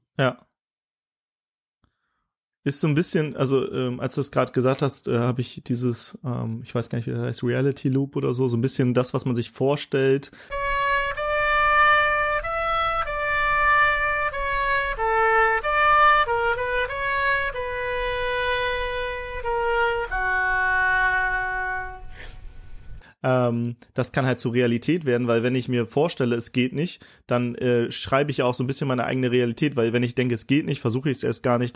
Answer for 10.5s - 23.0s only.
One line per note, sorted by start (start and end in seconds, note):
10.50 11.14 C#5
11.16 12.43 D5
12.43 13.05 E5
13.05 14.32 D5
14.32 14.95 C#5
14.97 15.61 A4
15.63 16.26 D5
16.26 16.56 A#4
16.56 16.88 B4
16.88 17.52 C#5
17.54 19.43 B4
19.43 20.07 A#4
20.10 22.02 F#4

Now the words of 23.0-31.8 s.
ähm, das kann halt zur Realität werden, weil wenn ich mir vorstelle, es geht nicht, dann äh, schreibe ich auch so ein bisschen meine eigene Realität, weil wenn ich denke, es geht nicht, versuche ich es erst gar nicht.